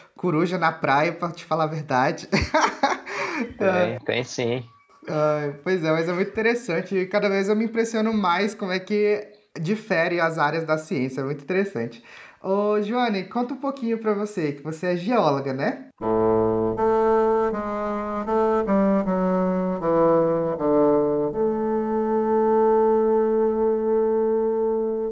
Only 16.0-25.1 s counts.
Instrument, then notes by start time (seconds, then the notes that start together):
bassoon
16.00 A2
16.76 A3
17.52 G#3
18.25 A3
18.66 G3
19.05 F#3
19.80 E3
20.57 D3
21.31 A3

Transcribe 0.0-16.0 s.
coruja na praia, para te falar a verdade. Tem, tem sim pois é, mas é muito interessante e cada vez eu me impressiono mais como é que difere as áreas da ciência, é muito interessante. Ô, Joane, conta um pouquinho para você, que você é geóloga, né?